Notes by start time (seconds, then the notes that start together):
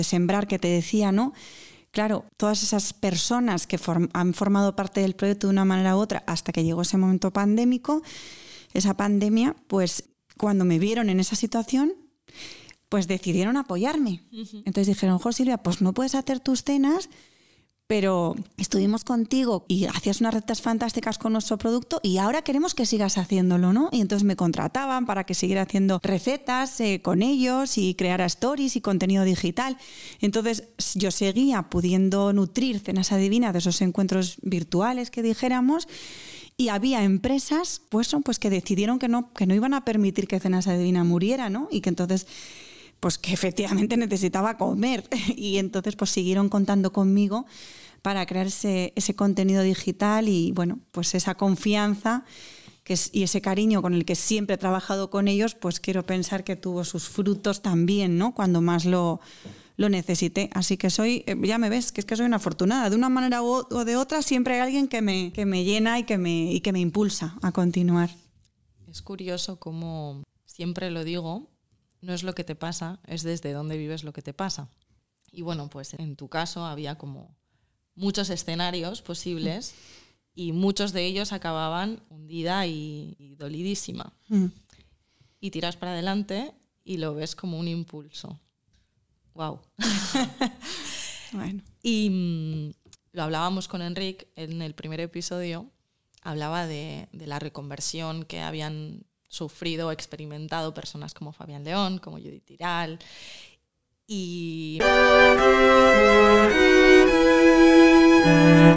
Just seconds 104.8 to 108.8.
104.80 B3 G4 D5 G5
105.37 C4 C5 E5
105.92 G#3 G#4
106.49 D#4 F#4 B4 F#5
107.06 E4 G#5
108.23 E3 D4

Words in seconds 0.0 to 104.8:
de sembrar que te decía, ¿no? Claro, todas esas personas que han formado parte del proyecto de una manera u otra hasta que llegó ese momento pandémico, esa pandemia, pues cuando me vieron en esa situación, pues decidieron apoyarme. Entonces dijeron, José Silvia, pues no puedes hacer tus cenas, pero estuvimos contigo y hacías unas recetas fantásticas con nuestro producto y ahora queremos que sigas haciéndolo, ¿no? Y entonces me contrataban para que siguiera haciendo recetas eh, con ellos y creara stories y contenido digital. Entonces yo seguía pudiendo nutrir cenas adivinas de esos encuentros virtuales que dijéramos y había empresas pues, pues que decidieron que no, que no iban a permitir que Cenas Adivina muriera, ¿no? Y que entonces pues que efectivamente necesitaba comer. Y entonces pues siguieron contando conmigo para crear ese, ese contenido digital y bueno, pues esa confianza que es, y ese cariño con el que siempre he trabajado con ellos, pues quiero pensar que tuvo sus frutos también, ¿no? Cuando más lo, lo necesité. Así que soy, eh, ya me ves, que es que soy una afortunada. De una manera o de otra siempre hay alguien que me, que me llena y que me, y que me impulsa a continuar. Es curioso cómo siempre lo digo, no es lo que te pasa, es desde dónde vives lo que te pasa. Y bueno, pues en tu caso había como muchos escenarios posibles y muchos de ellos acababan hundida y, dolidísima. Mm. Y tiras para adelante y lo ves como un impulso. ¡Wow! bueno. Y mm, lo hablábamos con Enrique en el primer episodio, hablaba de, de la reconversión que habían sufrido o experimentado personas como Fabián León, como Judith Tiral. Y